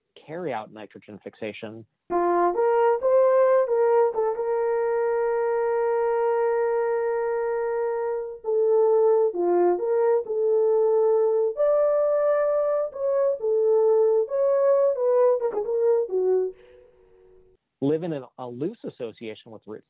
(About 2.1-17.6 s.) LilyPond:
\new Staff \with { instrumentName = "horn" } { \time 4/4 \tempo 4 = 133 f'4 ais'4 c''4. ais'8~ | ais'8 a'8 ais'2.~ | ais'1~ | ais'2 a'2 |
f'4 ais'4 a'2~ | a'4 d''2. | cis''4 a'2 cis''4~ | cis''8 b'4 ais'16 gis'16 ais'4 fis'4 | }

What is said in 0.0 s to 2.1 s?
carry out nitrogen fixation